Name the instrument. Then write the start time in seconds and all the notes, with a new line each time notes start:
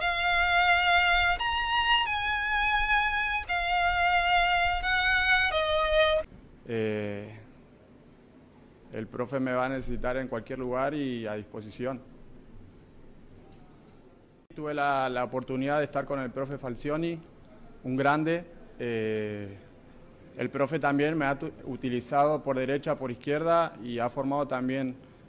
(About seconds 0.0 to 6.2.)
violin
0.00 F5
1.38 A#5
2.06 G#5
3.48 F5
4.82 F#5
5.51 D#5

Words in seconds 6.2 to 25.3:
Eh, el profe me va a necesitar en cualquier lugar y a disposición. Tuve la, la oportunidad de estar con el profe Falcioni, un grande. Eh, el profe también me ha utilizado por derecha, por izquierda y ha formado también